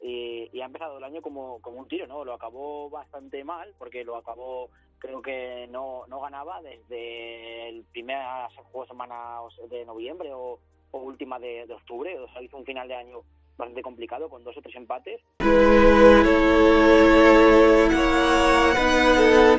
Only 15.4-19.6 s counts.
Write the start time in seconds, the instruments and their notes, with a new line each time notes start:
15.40 cello G#3, viola E4, violin B4
16.23 cello A3, violin A4 C#5
17.89 cello A#3, violin F#5
17.95 violin C#5
18.74 cello B3, viola D#4, violin B4
19.17 violin A4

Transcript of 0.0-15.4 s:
Y, ha empezado el año como, como un tiro, ¿no? Lo acabó bastante mal, porque lo acabó creo que no, no ganaba desde el primer juego de semana de noviembre o, última de, octubre. O sea, hizo un final de año bastante complicado con dos o tres empates.